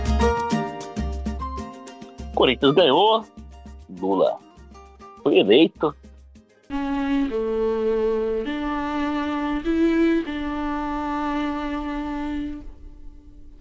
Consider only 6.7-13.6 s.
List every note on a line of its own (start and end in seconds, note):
6.70 7.29 C#4
7.29 8.45 A3
8.45 9.63 D4
9.65 10.23 E4
10.26 12.61 D4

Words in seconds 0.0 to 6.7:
Corinthians ganhou, Lula foi eleito,